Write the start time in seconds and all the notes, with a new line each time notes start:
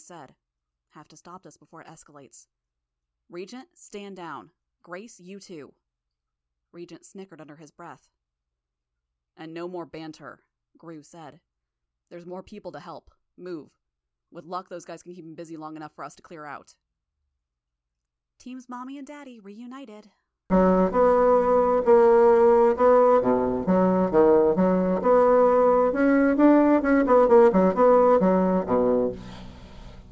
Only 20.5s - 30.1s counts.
20.50 F#3
20.91 B3
21.85 A#3
22.76 B3
23.21 B2
23.66 F#3
24.11 D#3
24.55 F#3
25.01 B3
25.92 C#4
26.36 D4
26.82 C#4
27.06 B3
27.28 A#3
27.52 F#3
27.74 B3
28.19 F#3
28.66 B2